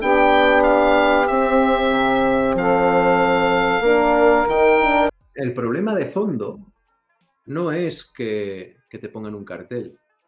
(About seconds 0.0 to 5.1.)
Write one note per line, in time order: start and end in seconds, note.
0.00 1.29 B3
0.00 1.28 D4
0.00 2.57 G4
0.00 0.63 G5
0.63 1.27 F5
1.27 1.90 C4
1.27 3.83 C4
1.27 2.55 E5
1.90 2.54 C3
2.54 3.80 F3
2.54 3.83 A4
2.54 4.48 F5
3.80 4.44 A#3
3.80 4.47 D4
3.80 5.09 A#4
4.47 5.09 D#3
4.47 4.80 D#4
4.47 5.09 G5
4.81 5.09 D4